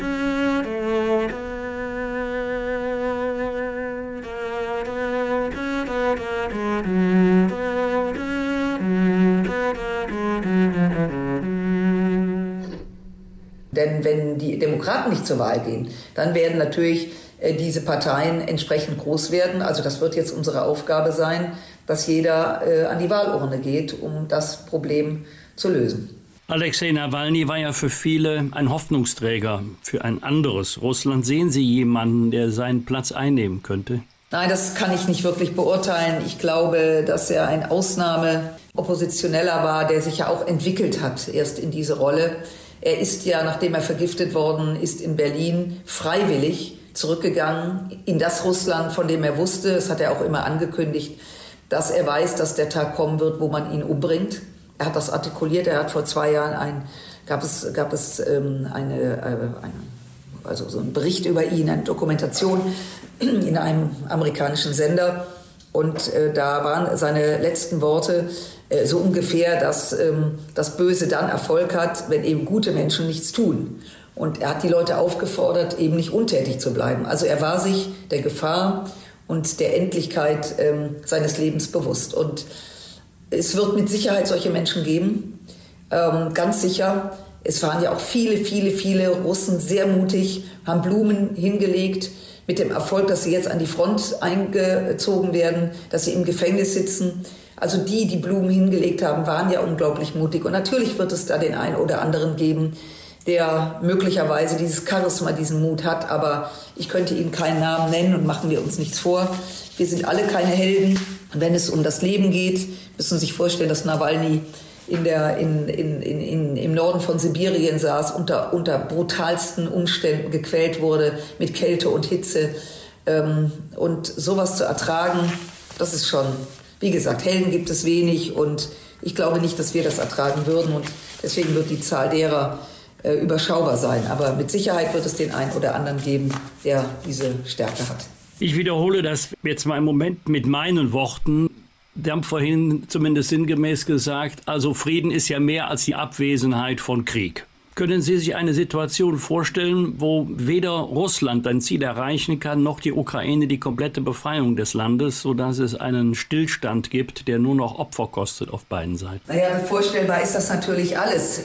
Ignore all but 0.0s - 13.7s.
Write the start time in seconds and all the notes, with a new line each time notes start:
0.00 C#4
0.64 A3
1.30 B3
4.23 A#3
4.86 B3
5.54 C#4
5.87 B3
6.17 A#3
6.51 G#3
6.84 F#3
7.49 B3
8.16 C#4
8.79 F#3
9.47 B3
9.75 A#3
10.10 G#3
10.43 F#3
10.74 F3
10.94 E3
11.08 C#3
11.41 F#3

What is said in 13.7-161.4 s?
Denn wenn die Demokraten nicht zur Wahl gehen, dann werden natürlich äh, diese Parteien entsprechend groß werden. Also das wird jetzt unsere Aufgabe sein, dass jeder äh, an die Wahlurne geht, um das Problem zu lösen. Alexei Nawalny war ja für viele ein Hoffnungsträger für ein anderes Russland. Sehen Sie jemanden, der seinen Platz einnehmen könnte? Nein, das kann ich nicht wirklich beurteilen. Ich glaube, dass er ein Ausnahmeoppositioneller war, der sich ja auch entwickelt hat erst in diese Rolle. Er ist ja, nachdem er vergiftet worden ist in Berlin, freiwillig zurückgegangen in das Russland, von dem er wusste, das hat er auch immer angekündigt, dass er weiß, dass der Tag kommen wird, wo man ihn umbringt. Er hat das artikuliert, er hat vor zwei Jahren ein, gab es, gab es ähm, eine, äh, eine, also so einen Bericht über ihn, eine Dokumentation in einem amerikanischen Sender. Und äh, da waren seine letzten Worte äh, so ungefähr, dass ähm, das Böse dann Erfolg hat, wenn eben gute Menschen nichts tun. Und er hat die Leute aufgefordert, eben nicht untätig zu bleiben. Also er war sich der Gefahr und der Endlichkeit ähm, seines Lebens bewusst. Und es wird mit Sicherheit solche Menschen geben, ähm, ganz sicher. Es waren ja auch viele, viele, viele Russen sehr mutig, haben Blumen hingelegt mit dem Erfolg, dass sie jetzt an die Front eingezogen werden, dass sie im Gefängnis sitzen. Also die, die Blumen hingelegt haben, waren ja unglaublich mutig. Und natürlich wird es da den einen oder anderen geben, der möglicherweise dieses Charisma, diesen Mut hat. Aber ich könnte Ihnen keinen Namen nennen und machen wir uns nichts vor. Wir sind alle keine Helden. Wenn es um das Leben geht, müssen Sie sich vorstellen, dass Nawalny in der, in, in, in, im Norden von Sibirien saß, unter, unter brutalsten Umständen gequält wurde, mit Kälte und Hitze. Ähm, und sowas zu ertragen, das ist schon, wie gesagt, Helden gibt es wenig und ich glaube nicht, dass wir das ertragen würden. Und deswegen wird die Zahl derer, äh, überschaubar sein. Aber mit Sicherheit wird es den einen oder anderen geben, der diese Stärke hat. Ich wiederhole das jetzt mal im Moment mit meinen Worten. Sie haben vorhin zumindest sinngemäß gesagt, also Frieden ist ja mehr als die Abwesenheit von Krieg. Können Sie sich eine Situation vorstellen, wo weder Russland ein Ziel erreichen kann, noch die Ukraine die komplette Befreiung des Landes, sodass es einen Stillstand gibt, der nur noch Opfer kostet auf beiden Seiten? Naja, vorstellbar ist das natürlich alles.